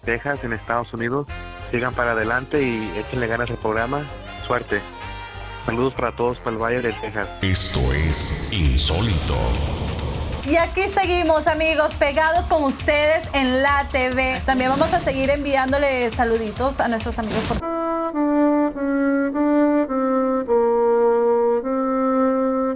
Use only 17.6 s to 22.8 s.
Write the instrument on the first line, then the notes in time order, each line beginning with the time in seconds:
bassoon
17.60 E4
18.12 D4
18.74 C#4
19.32 D4
19.87 C4
20.46 A#3
21.62 C4